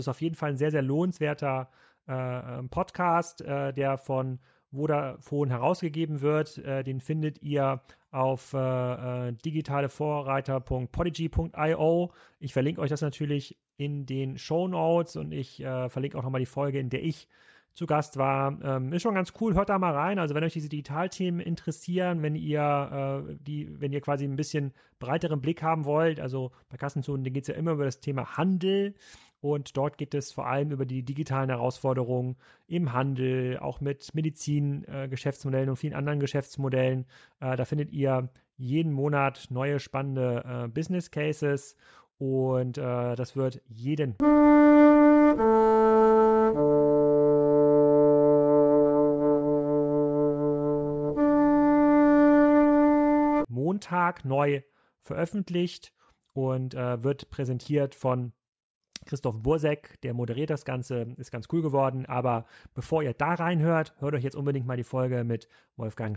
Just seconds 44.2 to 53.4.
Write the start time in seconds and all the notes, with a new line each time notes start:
44.20 D4
45.36 A3
46.52 D3
51.14 D4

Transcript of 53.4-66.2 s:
Montag neu veröffentlicht und äh, wird präsentiert von Christoph Bursek, der moderiert das Ganze, ist ganz cool geworden. Aber bevor ihr da reinhört, hört euch jetzt unbedingt mal die Folge mit Wolfgang